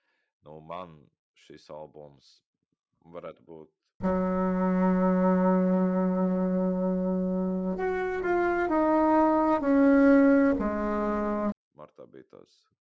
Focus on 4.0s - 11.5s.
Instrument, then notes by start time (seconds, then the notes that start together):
bassoon
4.02 F#3
7.77 F#4
8.22 F4
8.69 D#4
9.60 C#4
10.58 G#3